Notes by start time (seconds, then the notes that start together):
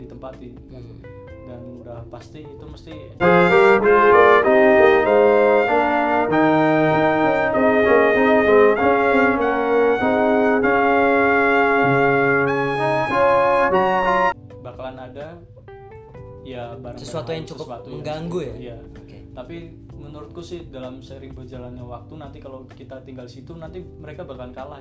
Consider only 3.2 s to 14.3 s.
3.20 F3 G#4 C5 F5
3.49 G3 G4 A#4
3.79 G#3 F4 G#4 C5
4.12 A#3 D5
4.42 C4 D#4 G4 D#5
4.78 A#3
5.04 G#3 C5 F5
5.65 A#3 D4 A#4
6.28 D#3 D#4 G5
6.92 D#4
7.23 C#4
7.52 C4 G#4 D#5
7.83 A#3 C#4
8.14 C4 D#4
8.46 G#3 C4
8.75 C#4 F5
9.11 C4
9.36 A#3 A#4 F#5
10.00 C4 D#4 G#4
10.62 C#4 F5
11.82 C#3
12.46 G#5
12.78 D#4
13.08 C#4 F4 C#5
13.69 F#3 F#4 A#5
14.04 F4